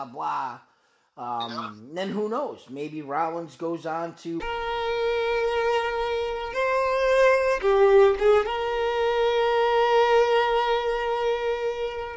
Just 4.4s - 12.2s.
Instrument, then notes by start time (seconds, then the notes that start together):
violin
4.40 A#4
6.53 C5
7.61 G4
8.19 G#4
8.45 A#4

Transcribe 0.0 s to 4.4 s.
blah um, yeah. Then who knows? Maybe Rollins goes on to